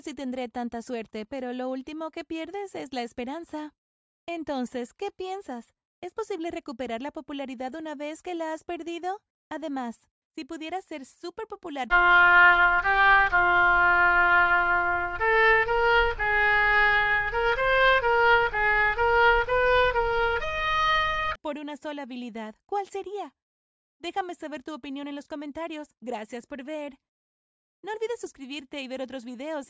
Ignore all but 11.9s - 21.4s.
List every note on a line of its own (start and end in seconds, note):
11.90 12.82 F4
12.82 13.30 G4
13.30 15.19 F4
15.19 15.66 A4
15.66 16.13 A#4
16.18 17.32 G#4
17.32 17.56 A#4
17.56 18.02 C5
18.02 18.49 A#4
18.52 18.97 G#4
18.97 19.44 A#4
19.47 19.94 B4
19.94 20.40 A#4
20.40 21.34 D#5